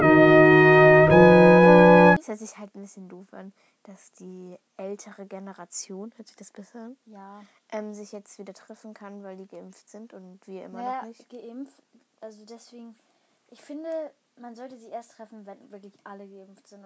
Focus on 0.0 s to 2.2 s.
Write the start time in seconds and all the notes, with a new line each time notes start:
0.00 D#3 D#4 F#4 D#5
1.07 F3 B4 G#5
1.63 D4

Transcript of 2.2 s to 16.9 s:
das hört sich halt ein bisschen doof an, dass die ältere Generation, hört sich das besser an, Ja. ähm, sich jetzt wieder treffen kann, weil die geimpft sind und wir immer Naja, noch nicht. geimpft. Also deswegen, ich finde, man sollte sie erst treffen, wenn wirklich alle geimpft sind.